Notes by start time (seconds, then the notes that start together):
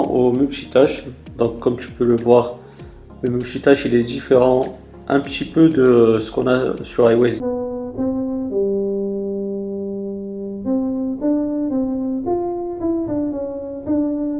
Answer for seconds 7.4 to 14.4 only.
7.40 B3
7.97 C4
8.50 G3
10.64 C4
11.20 D4
11.70 C4
12.26 F4
12.80 E4
13.07 D4
13.31 C#4
13.86 D4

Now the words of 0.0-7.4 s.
au multitâche. Donc comme tu peux le voir, le multitâche il est différent un petit peu de ce qu'on a sur iOS